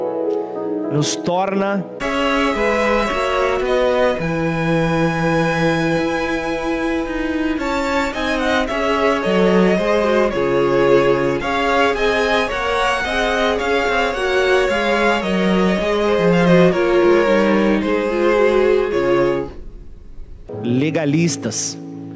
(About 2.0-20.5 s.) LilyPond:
<<
  \new Staff \with { instrumentName = "violin" } { \time 4/4 \tempo 4 = 110 e''2. dis''4 | gis''1~ | gis''2~ gis''16 a''4 gis''8 fis''16~ | fis''16 e''4 dis''2 cis''8.~ |
cis''4~ cis''16 f''4 gis''4 fis''8.~ | fis''4~ fis''16 f''4 fis''4 f''8.~ | f''16 dis''2 f''16 dis''8 cis''4~ | cis''4 c''2 cis''4 | }
  \new Staff \with { instrumentName = "violin" } { \time 4/4 cis''4 b'4 cis''4 b'4~ | b'1~ | b'2~ b'16 cis''4 dis''8.~ | dis''16 cis''2 c''4 gis'8.~ |
gis'4~ gis'16 cis''4 dis''4 cis''8.~ | cis''16 dis''4 cis''2~ cis''8.~ | cis''4.~ cis''16 c''4~ c''16 ais'4~ | ais'4 gis'2. | }
  \new Staff \with { instrumentName = "viola" } { \time 4/4 gis'2 fis'2 | e'1~ | e'2.~ e'16 dis'8.~ | dis'16 gis'4 a'4 gis'8 fis'8 f'8.~ |
f'4~ f'16 gis'2 ais'8.~ | ais'16 gis'2 fis'4 gis'8.~ | gis'16 ais'4 gis'4~ gis'16 fis'8 f'4 | dis'4. f'8 fis'4 f'4 | }
  \new Staff \with { instrumentName = "cello" } { \time 4/4 cis'4 gis4 ais4 b4 | e2.~ e16 e'8.~ | e'4~ e'16 dis'4 cis'4 c'8.~ | c'16 cis'4 fis4 gis4 cis8.~ |
cis4~ cis16 cis'4 c'4 ais8.~ | ais16 c'4 cis'8 c'8 ais4 gis8.~ | gis16 fis4 gis8. f4 ais8 gis8 | g4 gis2 cis4 | }
>>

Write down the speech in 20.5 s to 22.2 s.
legalistas.